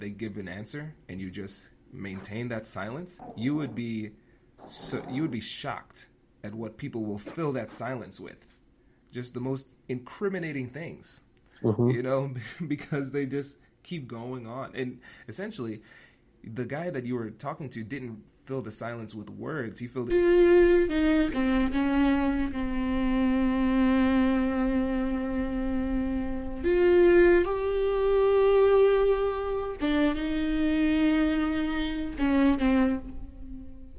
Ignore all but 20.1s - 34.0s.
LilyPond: \new Staff \with { instrumentName = "viola" } { \time 4/4 \tempo 4 = 149 f'2 dis'4 c'4 | cis'2 c'2~ | c'1~ | c'1~ |
c'16 f'2 g'4.~ g'16~ | g'1 | d'4 dis'2.~ | dis'2 cis'4 c'4 | }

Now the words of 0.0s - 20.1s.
they give an answer and you just maintain that silence, you would be so you would be shocked at what people will fill that silence with. Just the most incriminating things. Mm-hmm. You know, because they just keep going on. And essentially, the guy that you were talking to didn't fill the silence with words, he filled